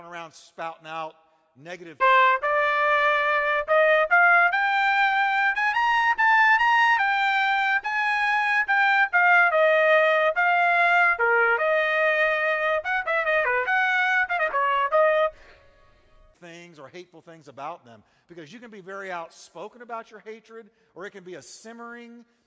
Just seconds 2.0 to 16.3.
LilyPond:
\new Staff \with { instrumentName = "trumpet" } { \time 4/4 \tempo 4 = 144 c''4 d''2. | dis''4 f''4 g''2~ | g''8 gis''8 ais''4 a''4 ais''4 | g''2 gis''2 |
g''4 f''4 dis''2 | f''2 ais'4 dis''4~ | dis''2 fis''8 e''8 dis''8 b'8 | fis''4. f''16 dis''16 cis''4 dis''4 | }